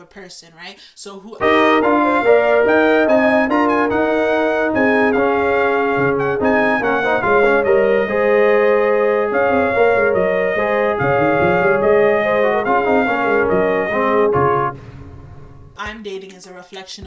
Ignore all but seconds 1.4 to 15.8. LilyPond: <<
  \new Staff \with { instrumentName = "trumpet" } { \time 4/4 \tempo 4 = 144 dis''4 f''2 g''4 | gis''4 ais''8 gis''8 fis''2 | gis''4 f''2~ f''8 fis''8 | gis''4 fis''4 f''4 dis''4~ |
dis''2. f''4~ | f''4 dis''2 f''4~ | f''4 dis''2 f''4~ | f''4 dis''2 cis''4 | }
  \new Staff \with { instrumentName = "horn" } { \time 4/4 ais'4. c''8 d''4 dis''4~ | dis''4 ais'2. | gis'1~ | gis'4 ais'8 c''8 cis''2 |
c''2. cis''4~ | cis''2 c''4 cis''4~ | cis''2 c''8. ais'16 gis'4 | ais'2 gis'2 | }
  \new Staff \with { instrumentName = "trombone" } { \time 4/4 g'4 f'4 ais'2 | dis'4 f'4 dis'2~ | dis'4 cis'2. | dis'4 cis'8 dis'8 f'8 cis'8 ais'4 |
gis'1 | ais'2 gis'2~ | gis'2~ gis'8 fis'8 f'8 dis'8 | cis'2 c'4 f'4 | }
  \new Staff \with { instrumentName = "tuba" } { \time 4/4 dis'4 d'4 ais4 dis'4 | c'4 d'4 dis'2 | c'4 cis'2 cis4 | c'4 ais4 gis4 g4 |
gis2. cis'8 c'8 | ais8 gis8 fis4 gis4 cis8 dis8 | f8 g8 gis2 cis'8 c'8 | ais8 gis8 fis4 gis4 cis4 | }
>>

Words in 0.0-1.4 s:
a person, right? So who